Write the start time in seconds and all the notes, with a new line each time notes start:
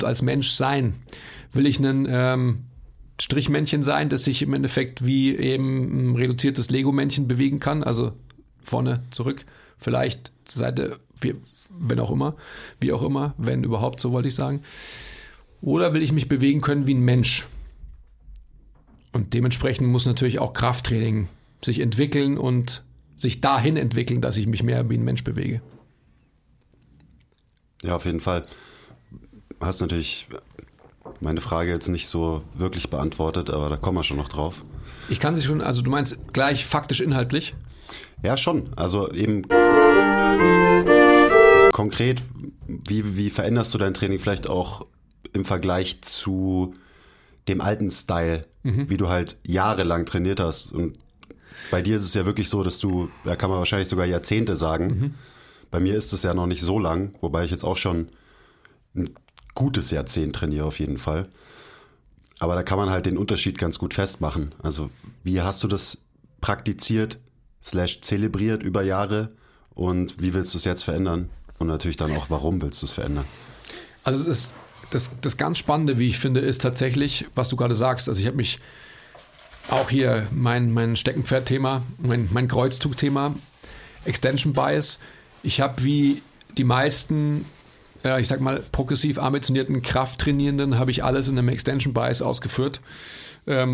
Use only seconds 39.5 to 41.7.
39.50 A#3 D4 F4 A#4
39.72 A3
39.93 G3 G4
40.17 D#4
40.37 F3 A4 C5
40.63 F4
40.84 A#3 D4 F4 D5
41.29 A3 G4 A#4 E5
41.54 G3